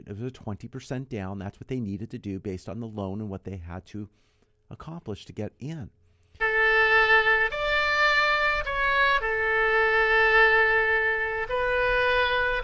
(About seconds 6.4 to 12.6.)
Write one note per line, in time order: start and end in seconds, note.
6.40 7.50 A4
7.50 8.64 D5
8.65 9.20 C#5
9.20 11.47 A4
11.49 12.62 B4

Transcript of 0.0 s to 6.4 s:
It was a 20% down. That's what they needed to do based on the loan and what they had to accomplish to get in.